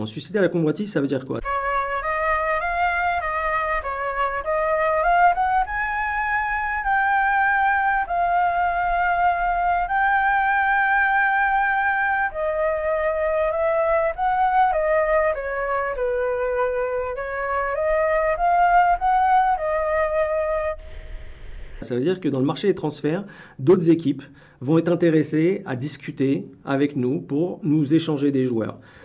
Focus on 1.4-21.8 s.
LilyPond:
\new Staff \with { instrumentName = "flute" } { \time 4/4 \tempo 4 = 99 cis''4 dis''4 f''4 dis''4 | cis''4 dis''4 f''8 fis''8 gis''4~ | gis''4 g''2 f''4~ | f''2 g''2~ |
g''2 dis''2 | e''4 fis''4 dis''4 cis''4 | b'2 cis''4 dis''4 | f''4 fis''4 dis''2 | }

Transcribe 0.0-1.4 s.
Susciter la convoitise, ça veut dire quoi?